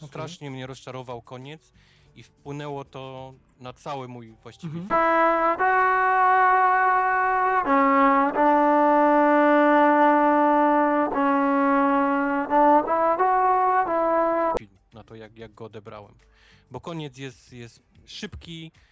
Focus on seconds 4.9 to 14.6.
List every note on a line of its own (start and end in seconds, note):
4.90 5.59 E4
5.59 7.65 F#4
7.65 8.34 C#4
8.35 11.10 D4
11.14 12.49 C#4
12.49 12.83 D4
12.85 13.18 E4
13.18 13.86 F#4
13.86 14.55 E4